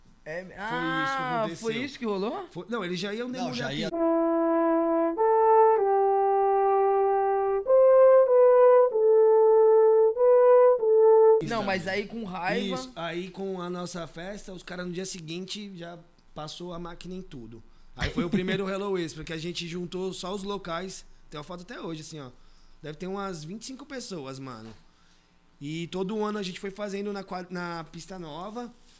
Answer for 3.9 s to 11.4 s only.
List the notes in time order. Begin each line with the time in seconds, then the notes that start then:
3.91 E4
5.16 A4
5.77 G4
7.66 C5
8.27 B4
8.91 A4
10.15 B4
10.79 A4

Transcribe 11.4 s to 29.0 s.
Não, mas aí com raiva. Isso. Aí com a nossa festa, os caras no dia seguinte já passou a máquina em tudo. Aí foi o primeiro Hello Extra, que a gente juntou só os locais. Tem uma foto até hoje, assim, ó. Deve ter umas 25 pessoas, mano. E todo ano a gente foi fazendo na, na pista nova,